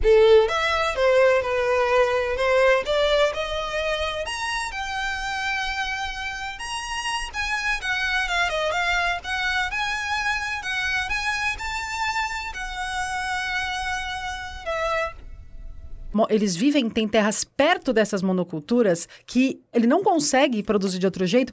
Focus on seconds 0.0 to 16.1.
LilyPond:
\new Staff \with { instrumentName = "violin" } { \time 4/4 \tempo 4 = 127 a'4 e''4 c''4 b'4~ | b'4 c''4 d''4 dis''4~ | dis''4 ais''4 g''2~ | g''2 ais''4. gis''8~ |
gis''8 fis''4 f''8 dis''8 f''4 fis''8~ | fis''8 gis''2 fis''4 gis''8~ | gis''8 a''2 fis''4.~ | fis''2. e''4 | }